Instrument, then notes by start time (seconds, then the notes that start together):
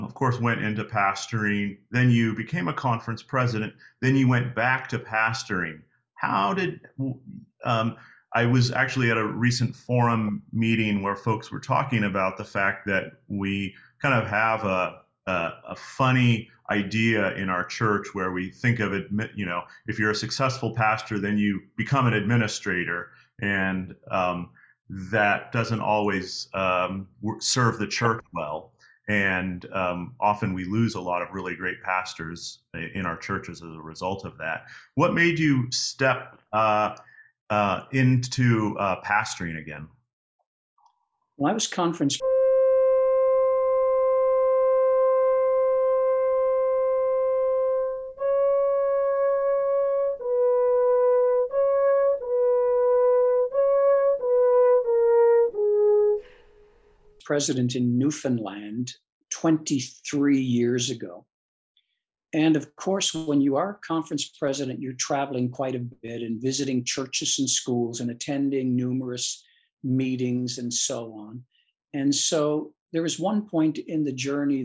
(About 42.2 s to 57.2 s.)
horn
42.20 C5
48.17 C#5
50.20 B4
51.50 C#5
52.20 B4
53.51 C#5
54.19 B4
54.84 A#4
55.53 G#4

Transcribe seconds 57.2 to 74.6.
president in Newfoundland 23 years ago. And of course, when you are conference president, you're traveling quite a bit and visiting churches and schools and attending numerous meetings and so on. And so there was one point in the journey